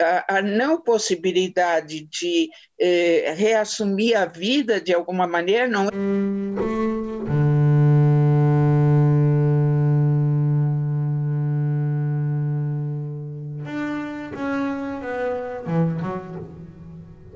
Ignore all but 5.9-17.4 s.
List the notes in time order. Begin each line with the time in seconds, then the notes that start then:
5.90 G3
6.60 A3
7.28 D3
13.65 D4
14.34 C#4
15.01 B3
15.66 E3
16.01 F#3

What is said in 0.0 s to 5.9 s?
a, a não possibilidade de eh, reassumir a vida de alguma maneira, não